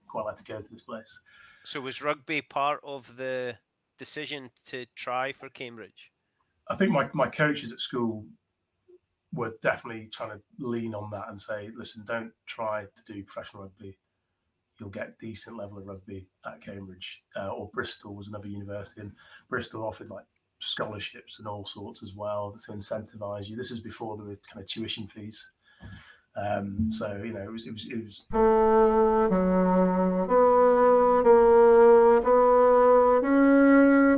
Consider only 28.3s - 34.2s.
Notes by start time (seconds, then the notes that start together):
28.32 A3
29.29 F#3
30.27 B3
31.23 A#3
32.23 B3
33.21 C#4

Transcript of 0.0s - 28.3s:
quite like to go to this place. So was rugby part of the decision to try for Cambridge? I think my, my coaches at school were definitely trying to lean on that and say, listen, don't try to do professional rugby. You'll get decent level of rugby at Cambridge uh, or Bristol was another university, and Bristol offered like scholarships and all sorts as well to incentivize you. This is before there were kind of tuition fees. Um, so you know, it was, it was, it was,